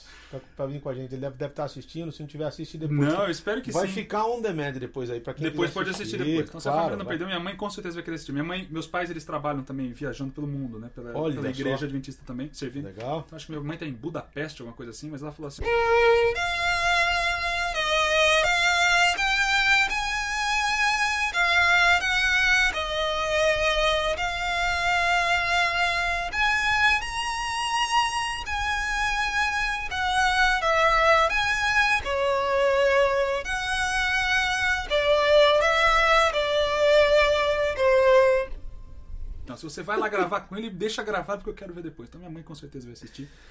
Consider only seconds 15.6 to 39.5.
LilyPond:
\new Staff \with { instrumentName = "violin" } { \time 4/4 \tempo 4 = 84 ais'4 f''2 dis''4 | f''4 g''4 gis''2 | f''4 fis''4 dis''2 | f''2. gis''4 |
ais''2 gis''2 | fis''4 e''4 gis''4 cis''4~ | cis''4 fis''2 d''4 | e''4 d''2 c''4 | }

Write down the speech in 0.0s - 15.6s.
Tá pra vir com a gente. Ele deve estar assistindo. Se não tiver, assiste depois. Não, eu espero que Vai sim. ficar on demand depois aí, pra quem Depois pode assistir depois. Então se a claro, família não vai. perdeu, minha mãe com certeza vai querer assistir. Minha mãe, meus pais eles trabalham também viajando pelo mundo, né? Pela, Olha pela só. igreja adventista também, servindo. Legal. Então acho que minha mãe tá em Budapeste, alguma coisa assim, mas ela falou assim: